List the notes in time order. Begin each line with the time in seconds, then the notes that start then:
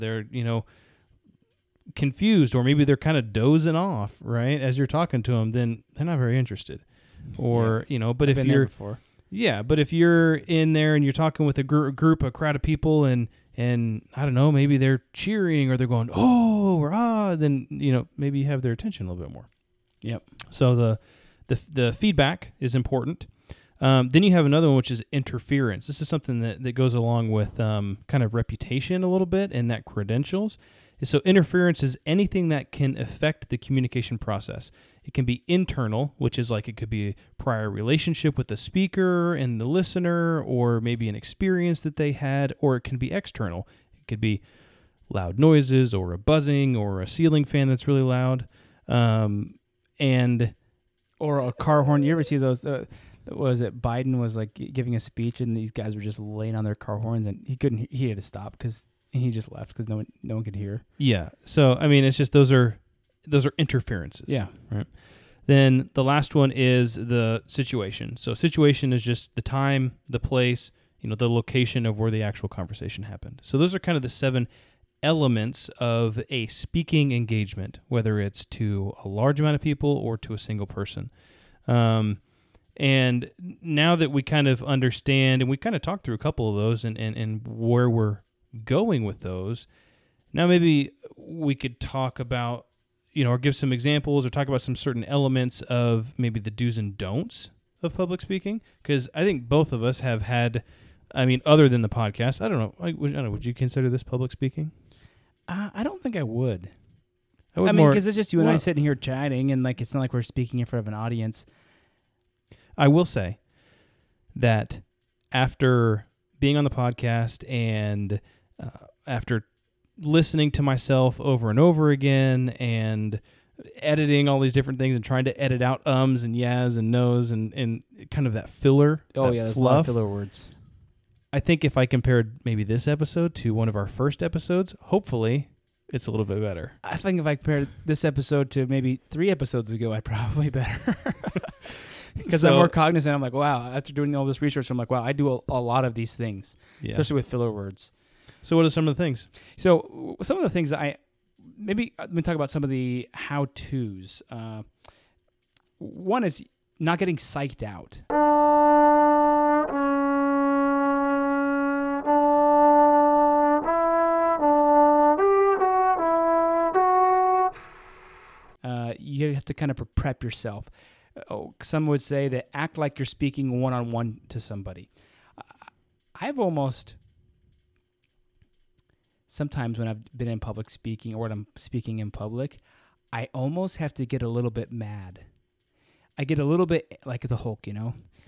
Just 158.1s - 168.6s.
158.10 D4
159.69 C#4
162.04 D4
163.64 E4
164.39 D4
165.17 G4
165.59 F#4
165.97 E4
166.73 F#4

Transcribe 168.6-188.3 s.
Uh, you have to kind of prep yourself. Oh, some would say that act like you're speaking one on one to somebody. I've almost sometimes when I've been in public speaking or when I'm speaking in public, I almost have to get a little bit mad. I get a little bit like the Hulk, you know.